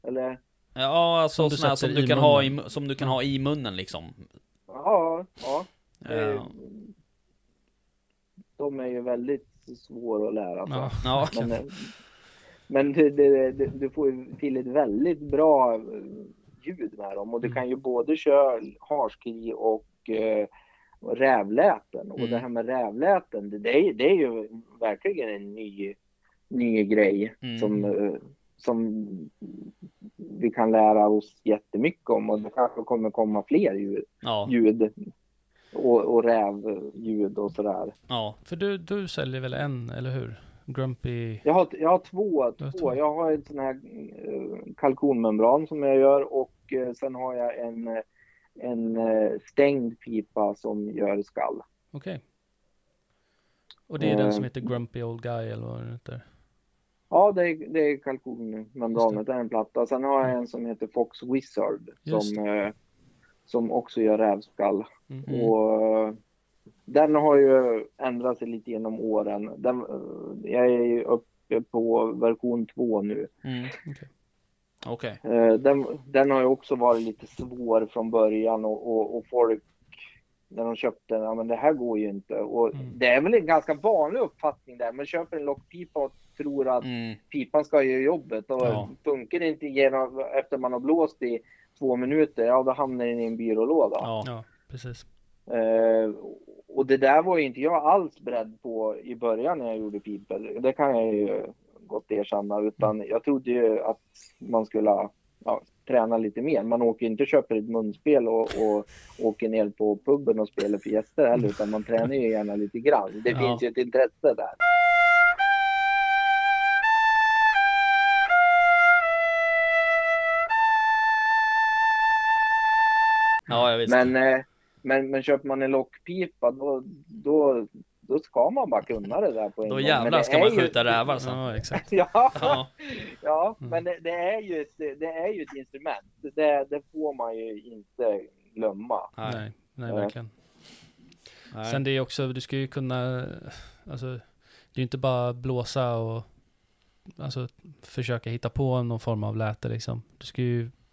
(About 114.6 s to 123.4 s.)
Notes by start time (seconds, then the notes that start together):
114.60 F5
115.38 G5
116.82 A5
117.54 G5
118.28 F5
119.01 E5
120.49 A5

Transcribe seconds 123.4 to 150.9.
Ja. Men, eh, men, men köper man en lockpipa då, då, då ska man bara kunna det där på en Då gång. Jävlar det ska man ju- skjuta rävar sen. Ja, exakt. Ja, Ja. ja Mm. men det, det, är ju ett, det är ju ett instrument. Det, det får man ju inte glömma. Nej. Nej, Ja. verkligen. Nej. Sen det är också, du ska ju kunna, alltså, det är ju inte bara blåsa och alltså, försöka hitta på någon form av läte liksom. Du ska ju